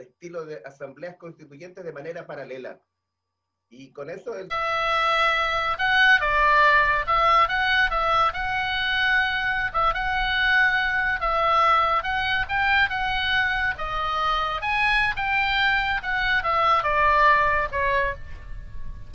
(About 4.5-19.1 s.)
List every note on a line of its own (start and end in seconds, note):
4.50 5.77 E5
5.78 6.20 F#5
6.20 7.05 D5
7.06 7.48 E5
7.48 7.90 F#5
7.90 8.33 E5
8.33 9.71 F#5
9.73 9.94 E5
9.94 11.20 F#5
11.20 12.03 E5
12.03 12.45 F#5
12.48 12.89 G5
12.89 13.74 F#5
13.78 14.61 D#5
14.61 15.14 G#5
15.16 16.01 G5
16.02 16.43 F#5
16.43 16.83 E5
16.83 17.68 D5
17.71 18.14 C#5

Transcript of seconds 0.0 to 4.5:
estilo de asambleas constituyentes de manera paralela. Y con eso él